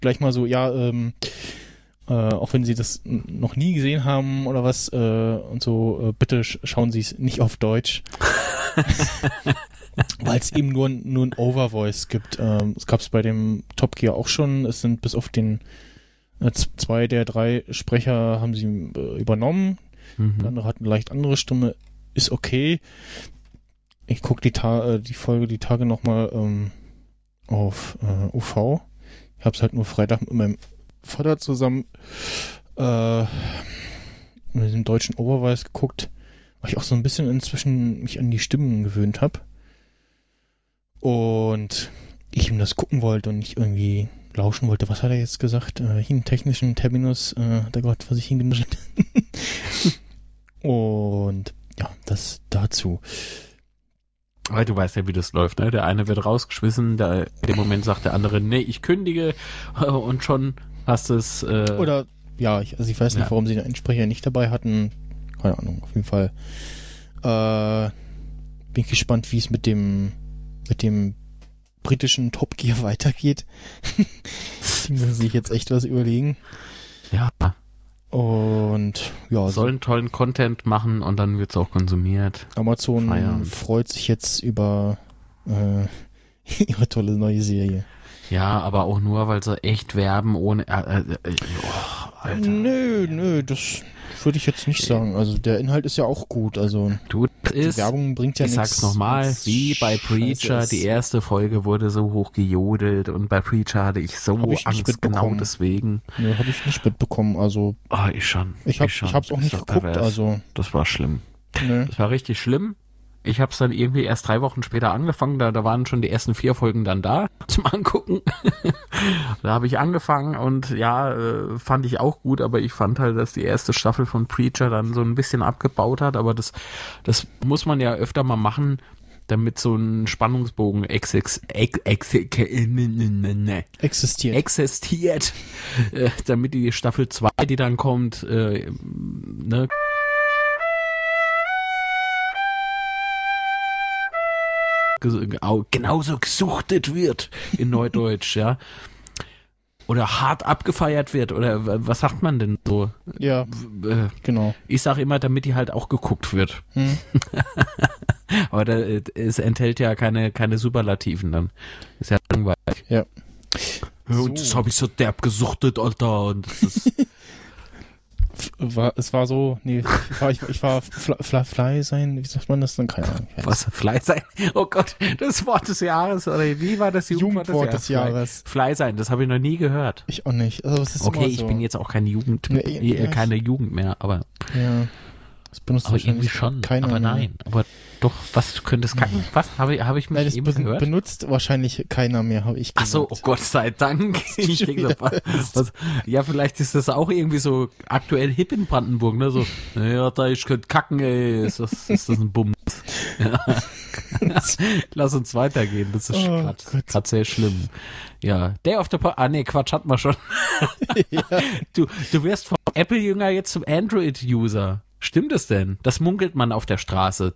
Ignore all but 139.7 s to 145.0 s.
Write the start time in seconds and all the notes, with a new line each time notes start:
139.70 D5
140.59 E5
141.45 F#5
142.34 G5
144.12 E5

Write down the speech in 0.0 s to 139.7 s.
gleich mal so, ja, ähm, äh, auch wenn Sie das noch nie gesehen haben oder was äh, und so, äh, bitte sch schauen Sie es nicht auf Deutsch. Weil es eben nur, nur ein Overvoice gibt. Ähm, es gab es bei dem Top Gear auch schon. Es sind bis auf den äh, zwei der drei Sprecher haben sie äh, übernommen. Der Mhm. andere hat eine leicht andere Stimme. Ist okay. Ich gucke die, Ta äh, die Folge die Tage nochmal ähm, auf äh, UV. Ich habe es halt nur Freitag mit meinem Vater zusammen äh, mit dem deutschen Overweis geguckt, weil ich auch so ein bisschen inzwischen mich an die Stimmen gewöhnt habe. Und ich ihm das gucken wollte und nicht irgendwie lauschen wollte. Was hat er jetzt gesagt? Äh, einen technischen Terminus äh, hat er Gott vor sich hingenuschelt. Und ja, das dazu. Weil du weißt ja, wie das läuft, ne? Der eine wird rausgeschmissen, der, in dem Moment sagt der andere, nee, ich kündige und schon hast es. Äh, Oder, ja, ich, also ich weiß nicht, Ja. warum sie den Einsprecher nicht dabei hatten. Keine Ahnung, auf jeden Fall. Äh, bin ich gespannt, wie es mit dem, mit dem britischen Top Gear weitergeht. die müssen sich jetzt echt was überlegen. ja, Und ja, so sollen tollen Content machen und dann wird's auch konsumiert. Amazon Feierabend. freut sich jetzt über äh, ihre tolle neue Serie. Ja, aber auch nur, weil sie echt werben ohne. Äh, äh, äh, oh, Alter. Nö, nö, das würde ich jetzt nicht sagen. Also der Inhalt ist ja auch gut. Also Du, die ist. Werbung bringt ja ich nichts. sag's nochmal, wie bei Preacher, die erste Folge wurde so hoch gejodelt und bei Preacher hatte ich so Hab ich nicht Angst, genau deswegen. Nö, habe ich nicht mitbekommen. Also Oh, ich schon. ich habe schon. ich hab's auch nicht geguckt. pervers. Also Das war schlimm. nö. Das war richtig schlimm. Ich habe es dann irgendwie erst drei Wochen später angefangen. Da, da waren schon die ersten vier Folgen dann da zum Angucken. da habe ich angefangen und ja, äh, fand ich auch gut, aber ich fand halt, dass die erste Staffel von Preacher dann so ein bisschen abgebaut hat. Aber das, das muss man ja öfter mal machen, damit so ein Spannungsbogen ex, ex, ex, ex, existiert. existiert, äh, damit die Staffel 2, die dann kommt, äh, ne,